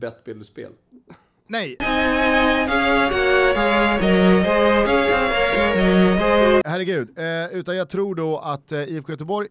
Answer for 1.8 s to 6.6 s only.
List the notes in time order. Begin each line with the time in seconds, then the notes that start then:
1.80 C4 D#4 D#5 G#5
2.67 C#4 G#4 C#5 F5
3.10 A#3 F#4 F#5
3.55 G#3 G#4 F5
4.00 F#3 A#4 D#5
4.43 G#3 G#4 C5
4.85 C#4 C#5 F5
5.11 C4
5.30 A#3 A#4
5.55 G#3
5.74 F#3 D#5
6.17 G#3 G#4 C5
6.40 F#4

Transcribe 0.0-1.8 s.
bettbilderspel? Nej,